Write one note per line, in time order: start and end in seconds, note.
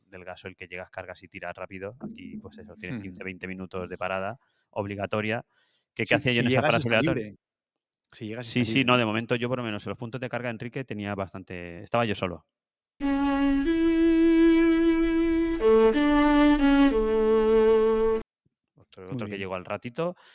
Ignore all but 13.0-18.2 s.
13.00 13.65 C#4
13.65 15.60 E4
15.60 15.93 A3
15.93 16.59 D4
16.59 16.91 C#4
16.91 18.21 A3